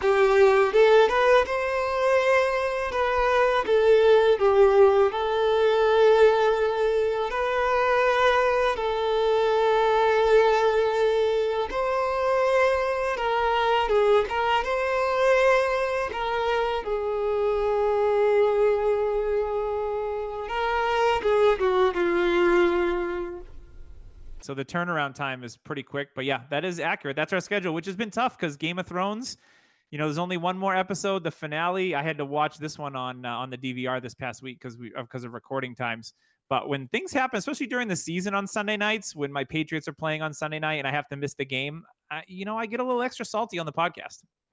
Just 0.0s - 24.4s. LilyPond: \new Staff \with { instrumentName = "violin" } { \time 4/4 \tempo 4 = 82 g'4 a'8 b'8 c''2 | b'4 a'4 g'4 a'4~ | a'2 b'2 | a'1 |
c''2 ais'4 gis'8 ais'8 | c''2 ais'4 gis'4~ | gis'1 | ais'4 gis'8 fis'8 f'2 | }